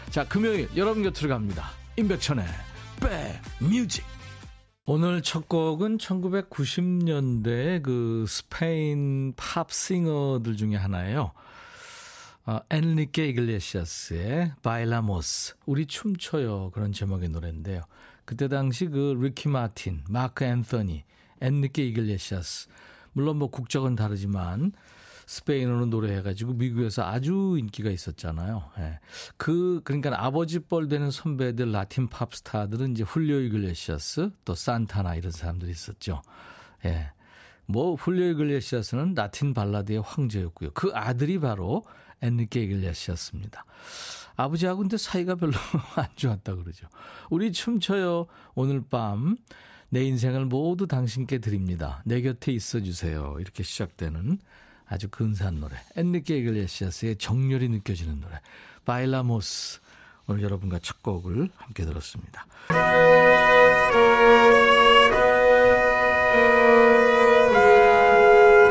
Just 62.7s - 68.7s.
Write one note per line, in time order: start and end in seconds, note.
62.70 63.92 B3
62.70 67.50 F#4
62.70 63.91 B4
62.70 63.89 D#5
63.89 65.12 A#3
63.89 64.51 A#4
63.89 65.09 C#5
64.51 65.11 C#5
65.10 66.31 B3
65.10 68.71 B4
65.10 67.50 D#5
66.31 67.51 A#3
67.50 68.71 G#3
67.50 68.70 G#4
67.50 68.71 F5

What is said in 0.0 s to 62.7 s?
자, 금요일 여러분 곁으로 갑니다. 임백천의 백 뮤직 오늘 첫 곡은 1990년대 그 스페인 팝 singer들 중에 하나예요. 어, 엔리케 이글레시아스의 Bailamos 우리 춤춰요 그런 제목의 노래인데요. 그때 당시 그 리키 마틴, 마크 앤서니, 엔리케 이글레시아스 물론 뭐 국적은 다르지만 스페인어로 노래해가지고 미국에서 아주 인기가 있었잖아요. 예. 그, 그러니까 아버지 뻘 되는 선배들 라틴 팝 스타들은 이제 훌리오 이글레시아스, 또 산타나 이런 사람들이 있었죠. 예. 뭐, 훌리오 이글레시아스는 라틴 발라드의 황제였고요. 그 아들이 바로 엔리케 이글레시아스입니다. 아버지하고 근데 사이가 별로 안 좋았다 그러죠. 우리 춤춰요. 오늘 밤. 내 인생을 모두 당신께 드립니다. 내 곁에 있어 주세요. 이렇게 시작되는 아주 근사한 노래. 엔리케 이글레시아스의 정열이 느껴지는 노래. Bailamos. 오늘 여러분과 첫 곡을 함께 들었습니다.